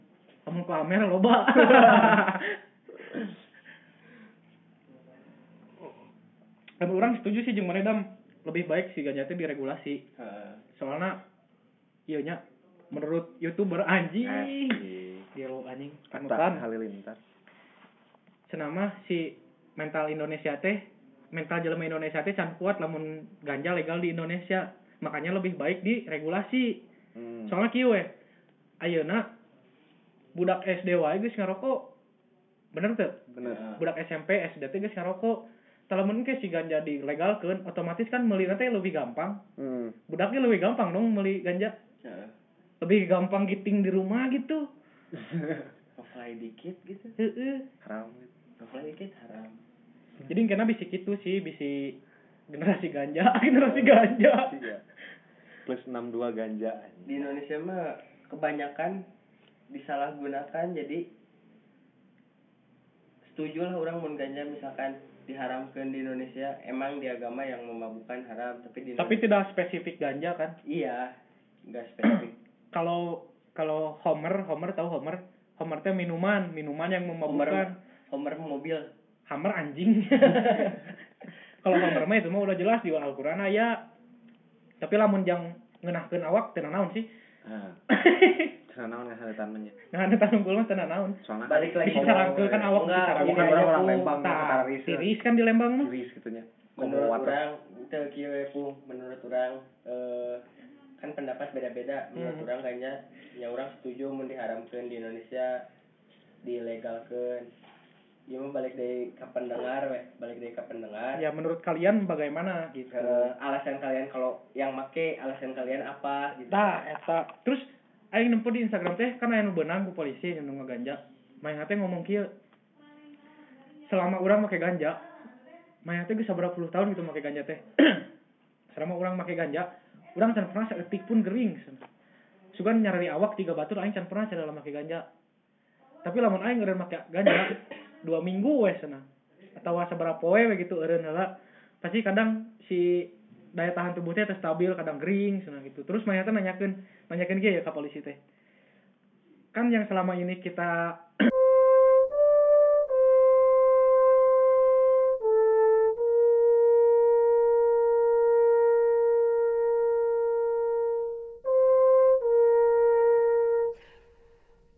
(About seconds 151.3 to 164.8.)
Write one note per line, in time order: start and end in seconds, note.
151.30 152.08 C5
152.10 152.88 D5
152.88 155.20 C5
155.20 155.96 A4
155.96 161.42 A#4
161.44 162.21 C5
162.21 163.76 A#4